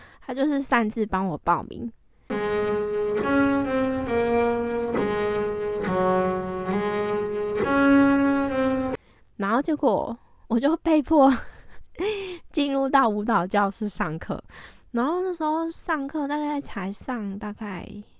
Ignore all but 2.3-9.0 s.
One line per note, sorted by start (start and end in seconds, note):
2.30 3.18 G#3
3.23 3.65 C#4
3.65 4.06 C4
4.06 4.95 A#3
4.97 5.85 G#3
5.86 6.71 F#3
6.71 7.60 G#3
7.63 8.49 C#4
8.49 8.93 C4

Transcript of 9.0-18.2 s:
然后结果我就被迫进入到舞蹈教室上课。然后那时候上课大概才上大概